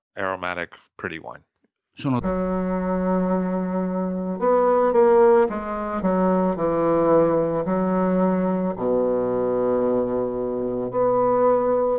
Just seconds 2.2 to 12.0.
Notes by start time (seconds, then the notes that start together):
2.22 F#3
4.39 B3
4.92 A#3
5.49 G#3
6.02 F#3
6.55 E3
7.65 F#3
8.76 B2
10.90 B3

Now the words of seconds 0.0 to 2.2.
aromatic, pretty wine. Sono